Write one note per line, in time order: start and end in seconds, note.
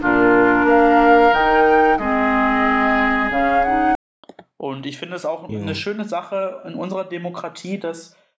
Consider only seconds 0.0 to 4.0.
0.00 0.64 A#2
0.00 1.32 D4
0.00 0.66 F4
0.00 0.68 A#4
0.64 1.30 A#3
0.64 1.98 A#4
0.64 1.33 F5
1.31 1.97 D#3
1.31 1.99 D#4
1.31 1.97 G5
1.97 3.30 G#3
1.97 3.31 C4
1.97 3.95 G#4
1.97 3.29 D#5
3.30 3.95 C#3
3.30 3.64 C#4
3.30 3.63 F5
3.63 3.95 D#4
3.63 3.95 F#5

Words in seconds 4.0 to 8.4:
Und ich finde es auch Ja. eine schöne Sache in unserer Demokratie, dass